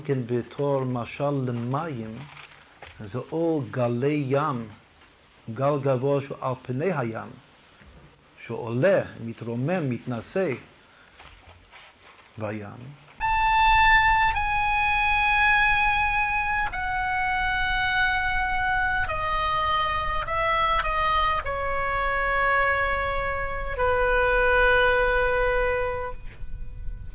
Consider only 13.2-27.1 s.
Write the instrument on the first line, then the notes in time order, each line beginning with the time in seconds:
oboe
13.20 A5
14.34 G#5
16.72 F#5
19.08 D#5
20.26 E5
20.83 D#5
21.44 C#5
23.77 B4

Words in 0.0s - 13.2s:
כן בתור משל למים, זה או גלי ים, גל גבוה שהוא על פני הים, שעולה, מתרומם, מתנשא בים,